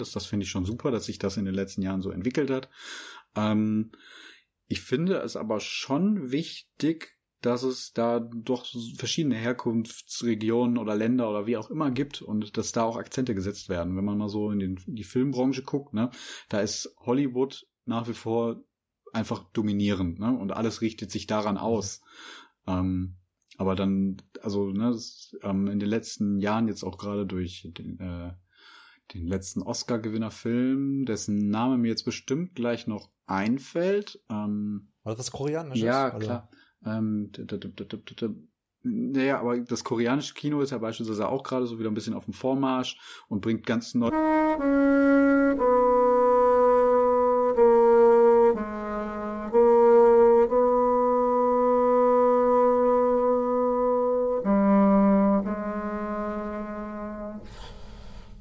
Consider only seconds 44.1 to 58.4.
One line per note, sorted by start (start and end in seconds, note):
44.10 44.57 D#4
44.57 45.56 C#4
45.58 47.54 B3
47.55 48.54 A#3
48.54 49.51 G#3
49.51 50.48 A#3
50.48 54.41 B3
54.43 55.42 G3
55.44 57.41 G#3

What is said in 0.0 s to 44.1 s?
Das, das finde ich schon super, dass sich das in den letzten Jahren so entwickelt hat. Ähm, ich finde es aber schon wichtig, dass es da doch verschiedene Herkunftsregionen oder Länder oder wie auch immer gibt und dass da auch Akzente gesetzt werden. Wenn man mal so in, den, in die Filmbranche guckt, ne, da ist Hollywood nach wie vor einfach dominierend, ne, und alles richtet sich daran aus. Ähm, aber dann, also, ne, ähm, in den letzten Jahren jetzt auch gerade durch den, äh, den letzten Oscar-Gewinner-Film, dessen Name mir jetzt bestimmt gleich noch einfällt. Ähm, War das koreanisch? Ja, also. klar. Ähm, naja, aber das koreanische Kino ist ja beispielsweise auch gerade so wieder ein bisschen auf dem Vormarsch und bringt ganz neu.